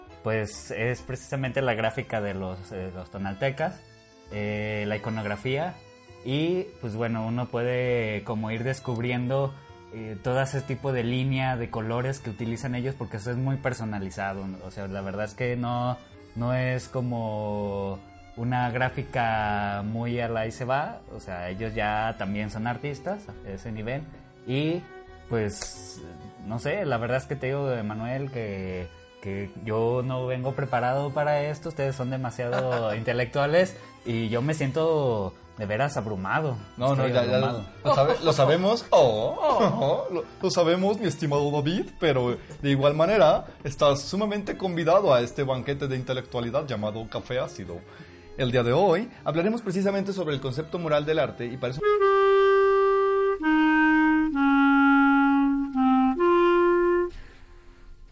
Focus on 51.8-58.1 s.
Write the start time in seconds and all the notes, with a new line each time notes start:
51.80 G#4
51.98 G4
53.39 D#4
54.30 C#4
55.70 C4
56.16 F4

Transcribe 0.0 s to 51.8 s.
pues es precisamente la gráfica de los, los tonaltecas, eh, la iconografía y pues bueno, uno puede como ir descubriendo eh, todo ese tipo de línea de colores que utilizan ellos porque eso es muy personalizado. O sea, la verdad es que no, no es como una gráfica muy a la y se va, o sea, ellos ya también son artistas a ese nivel y pues no sé, la verdad es que te digo, Manuel, que, que yo no vengo preparado para esto, ustedes son demasiado intelectuales y yo me siento de veras abrumado. No, no, ya, ya lo, sabemos, oh, oh, lo, lo, sabemos, mi estimado David, pero de igual manera estás sumamente convidado a este banquete de intelectualidad llamado Café Ácido. El día de hoy hablaremos precisamente sobre el concepto moral del arte y para eso